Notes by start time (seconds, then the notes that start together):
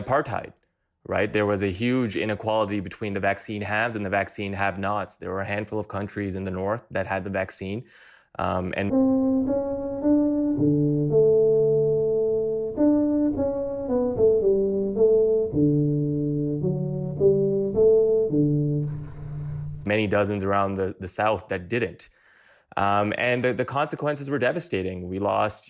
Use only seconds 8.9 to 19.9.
8.90 C4
9.46 C#4
10.01 D4
10.57 D3
11.09 A3
12.77 D4
13.36 C#4
13.88 B3
14.16 A3
14.41 G3
14.95 A3
15.53 D3
16.61 F#3
17.18 G3
17.74 A3
18.29 D3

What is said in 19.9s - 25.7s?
many dozens around the, the south that didn't. Um, and the, the, consequences were devastating. We lost,